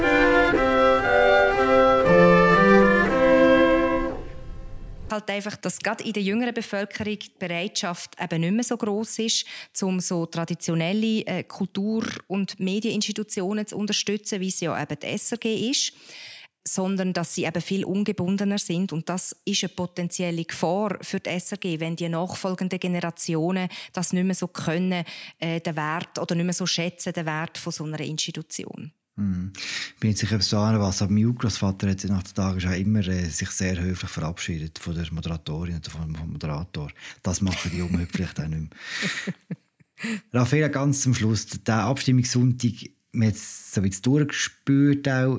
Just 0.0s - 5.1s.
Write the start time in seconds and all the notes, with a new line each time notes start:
0.00 D4 F4 B4 G5
0.28 F5
0.51 C4 G4 C5 E5
1.02 B3 D5 F5
1.54 C4 C5 E5
2.04 F3 A4 D5
2.53 G3 G4 B4
2.82 F4
3.07 C4 E4 C5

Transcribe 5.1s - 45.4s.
halt einfach, dass gerade in der jüngeren Bevölkerung die Bereitschaft eben nicht mehr so groß ist, um so traditionelle äh, Kultur- und Medieninstitutionen zu unterstützen, wie es ja eben die SRG ist sondern dass sie eben viel ungebundener sind und das ist eine potenzielle Gefahr für die SRG, wenn die nachfolgenden Generationen das nicht mehr so können, äh, den Wert oder nicht mehr so schätzen, den Wert von so einer Institution. Mhm. Ich bin jetzt sicher sagen, was, aber mein Urgroßvater hat nach den Tagen schon immer äh, sich sehr höflich verabschiedet von der Moderatorin oder vom, vom Moderator. Das machen die Jungen vielleicht auch nicht mehr. Raphael, ganz zum Schluss, der Abstimmungssonntag, man hat es so ein bisschen durchgespürt, auch